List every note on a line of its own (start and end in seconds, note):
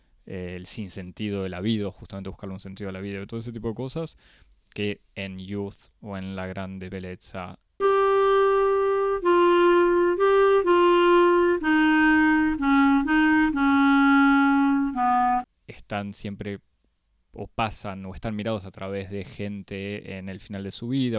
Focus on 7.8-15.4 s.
7.80 9.22 G4
9.22 10.17 F4
10.17 10.64 G4
10.64 11.59 F4
11.61 12.56 D#4
12.58 13.04 C#4
13.04 13.51 D#4
13.52 14.93 C#4
14.93 15.41 B3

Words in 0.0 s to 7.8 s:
el sinsentido de la vida, justamente buscarle un sentido a la vida, todo ese tipo de cosas que en Youth o en La Grande Bellezza